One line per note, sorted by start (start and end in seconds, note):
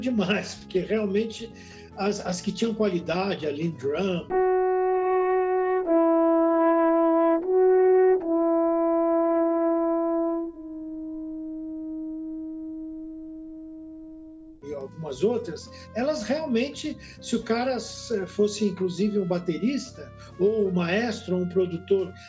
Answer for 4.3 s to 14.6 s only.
4.30 5.85 F#4
5.85 7.41 E4
7.42 8.20 F#4
8.20 10.53 E4
10.53 14.62 D#4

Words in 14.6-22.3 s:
e algumas outras, elas realmente, se o cara fosse inclusive um baterista, ou um maestro, ou um produtor